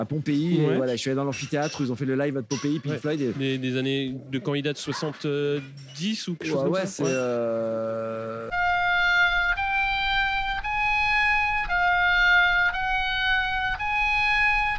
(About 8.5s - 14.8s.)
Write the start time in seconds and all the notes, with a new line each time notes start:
8.50 F5
9.56 G5
10.63 G#5
11.68 F5
12.72 F#5
13.79 G#5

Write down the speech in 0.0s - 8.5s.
Pompéi. et voilà, je suis allé dans l'amphithéâtre, ils ont fait le live à Pompéi, Pink Ouais. Floyd. Et, Des, des années de candidats de 70 ou quelque chose ouais, comme ouais, c'est euh,